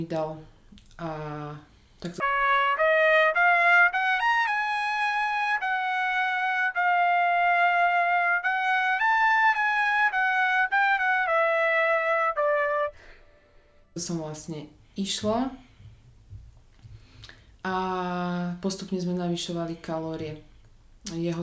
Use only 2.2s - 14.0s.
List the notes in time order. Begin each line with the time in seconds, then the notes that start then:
2.20 C#5
2.77 D#5
3.34 F5
3.92 F#5
4.19 A#5
4.46 G#5
5.60 F#5
6.74 F5
8.43 F#5
9.00 A5
9.54 G#5
10.12 F#5
10.70 G5
10.99 F#5
11.27 E5
12.36 D5